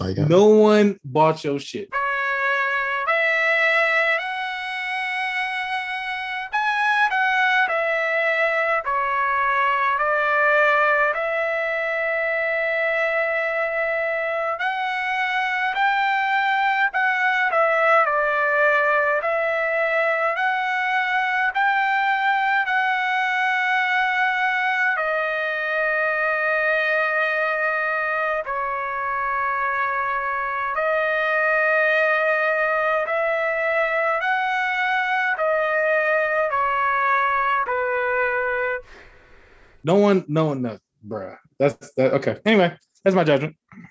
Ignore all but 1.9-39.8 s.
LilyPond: \new Staff \with { instrumentName = "trumpet" } { \time 4/4 \tempo 4 = 52 cis''4 e''4 fis''2 | gis''8 fis''8 e''4 cis''4 d''4 | e''2. fis''4 | g''4 fis''8 e''8 d''4 e''4 |
fis''4 g''4 fis''2 | dis''2. cis''4~ | cis''4 dis''2 e''4 | fis''4 dis''4 cis''4 b'4 | }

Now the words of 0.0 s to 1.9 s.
Like, uh, no one bought your shit.